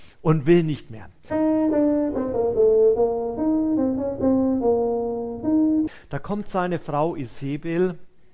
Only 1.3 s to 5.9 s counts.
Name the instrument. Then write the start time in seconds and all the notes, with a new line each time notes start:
tuba
1.30 D#4
1.71 D4
2.14 C4
2.33 A#3
2.55 A3
2.95 A#3
3.37 D#4
3.77 C4
3.97 C#4
4.20 C4
4.60 A#3
5.43 D#4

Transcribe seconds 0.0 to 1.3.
und will nicht mehr.